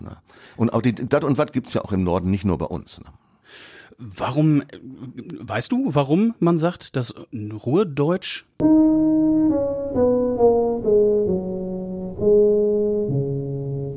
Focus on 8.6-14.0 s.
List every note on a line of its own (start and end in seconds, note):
8.60 9.49 D#4
9.49 9.94 C#4
9.94 10.37 B3
10.37 10.82 A#3
10.84 11.26 G#3
11.26 12.15 F#3
12.19 13.08 G#3
13.08 13.96 C#3